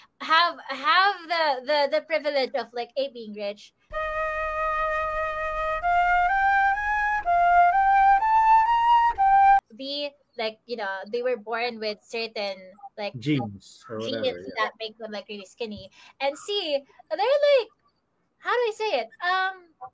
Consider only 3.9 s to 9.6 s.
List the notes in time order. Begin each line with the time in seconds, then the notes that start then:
3.92 D#5
5.82 F5
6.28 G5
6.73 G#5
7.25 F5
7.71 G5
8.19 A5
8.65 A#5
9.17 G5